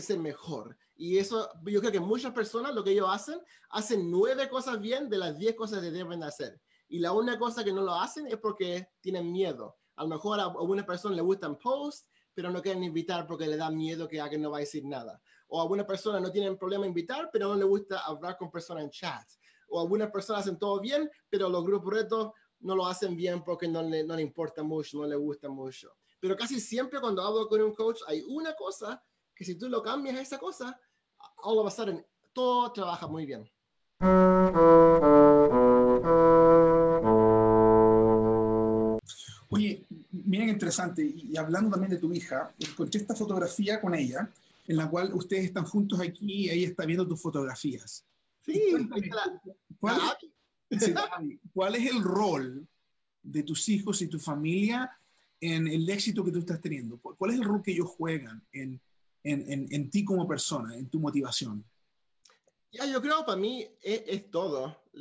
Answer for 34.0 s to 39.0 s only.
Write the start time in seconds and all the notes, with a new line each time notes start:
34.01 F#3
34.53 E3
35.00 D3
35.48 B2
36.02 E3
37.00 A2